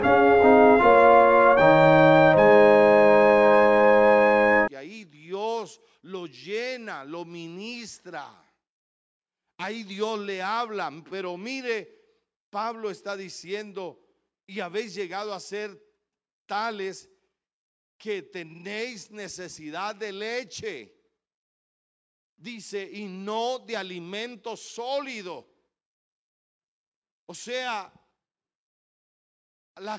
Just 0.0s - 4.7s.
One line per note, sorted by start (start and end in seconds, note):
0.00 0.39 C#4
0.00 0.42 C#4
0.00 0.81 G#4
0.00 1.56 F5
0.42 0.81 C4
0.42 0.78 D#4
0.78 1.59 A#3
0.78 1.56 F4
0.78 2.33 C#5
1.56 2.36 D#3
1.56 4.68 D#4
1.56 2.34 G5
2.33 4.68 G#3
2.33 4.66 C5
2.33 4.68 G#5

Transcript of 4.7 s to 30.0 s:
y ahí Dios lo llena, lo ministra. Ahí Dios le habla, pero mire, Pablo está diciendo, y habéis llegado a ser tales que tenéis necesidad de leche. Dice, y no de alimento sólido. O sea, la